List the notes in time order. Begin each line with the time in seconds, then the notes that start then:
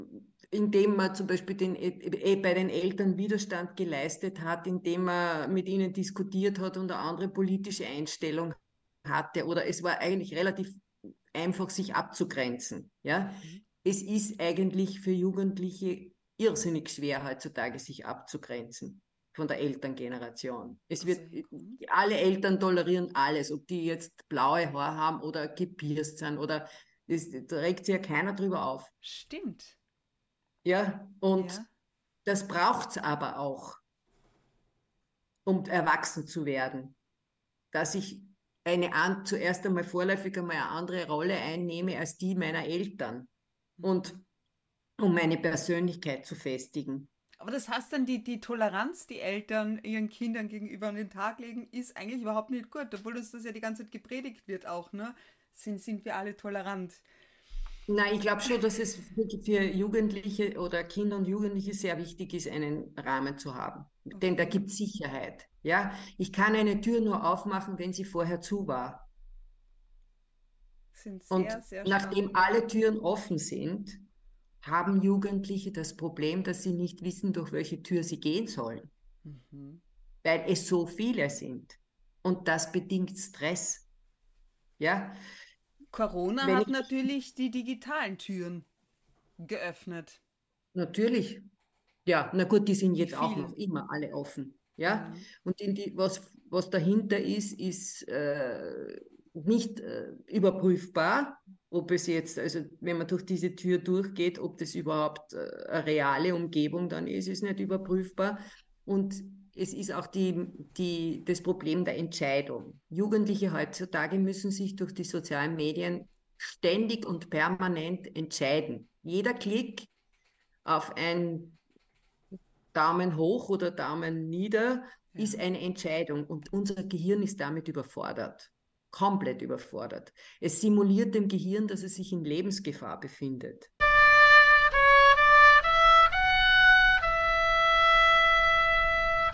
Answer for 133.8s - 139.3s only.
133.80 D5
134.72 C#5
135.16 D5
135.63 E5
136.11 F#5
137.01 E5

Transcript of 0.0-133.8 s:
indem man zum Beispiel den, eh, bei den Eltern Widerstand geleistet hat, indem man mit ihnen diskutiert hat und eine andere politische Einstellung hatte. Oder es war eigentlich relativ einfach, sich abzugrenzen. Ja, mhm es ist eigentlich für Jugendliche irrsinnig schwer heutzutage, sich abzugrenzen von der Elterngeneration. Es wird, alle Eltern tolerieren alles, ob die jetzt blaue Haare haben oder gepierst sind oder es, da regt sich ja keiner drüber auf. Stimmt. Ja, und ja. das braucht's aber auch, um erwachsen zu werden. Dass ich eine, zuerst einmal vorläufig einmal eine andere Rolle einnehme als die meiner Eltern und um meine Persönlichkeit zu festigen. Aber das heißt dann, die, die Toleranz, die Eltern ihren Kindern gegenüber an den Tag legen, ist eigentlich überhaupt nicht gut, obwohl das, das ja die ganze Zeit gepredigt wird auch, ne? Sind, sind wir alle tolerant? Nein, ich glaube schon, dass es für Jugendliche oder Kinder und Jugendliche sehr wichtig ist, einen Rahmen zu haben. Denn da gibt es Sicherheit. Ja, ich kann eine Tür nur aufmachen, wenn sie vorher zu war. Sind sehr, und sehr nachdem alle Türen offen sind, haben Jugendliche das Problem, dass sie nicht wissen, durch welche Tür sie gehen sollen, mhm. weil es so viele sind. Und das bedingt Stress. Ja. Corona Wenn hat ich, natürlich die digitalen Türen geöffnet. Natürlich. Ja, na gut, die sind jetzt auch noch immer alle offen. Ja. Mhm. Und die, was, was dahinter ist, ist äh, nicht äh, überprüfbar, ob es jetzt, also wenn man durch diese Tür durchgeht, ob das überhaupt äh, eine reale Umgebung dann ist, ist nicht überprüfbar. Und es ist auch die, die, das Problem der Entscheidung. Jugendliche heutzutage müssen sich durch die sozialen Medien ständig und permanent entscheiden. Jeder Klick auf ein Daumen hoch oder Daumen nieder ja. ist eine Entscheidung und unser Gehirn ist damit überfordert komplett überfordert. Es simuliert dem Gehirn, dass es sich in Lebensgefahr befindet.